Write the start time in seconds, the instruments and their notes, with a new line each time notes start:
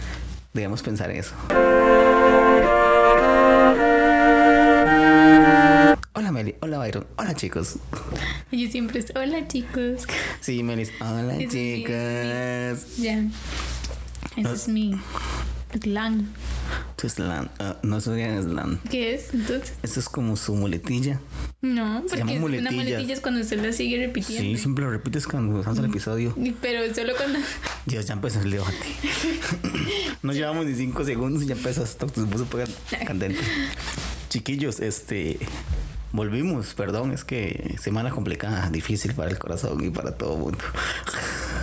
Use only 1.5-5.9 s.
1.50 cello A3 C4, trumpet F4, flute C5
2.62 cello A#3, flute D5
3.19 cello C4, flute D#5
3.75 cello D4, trumpet A#4, flute F5
4.84 cello D#3 D#4, flute G5
5.42 cello D4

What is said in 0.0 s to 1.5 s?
Debemos pensar en eso.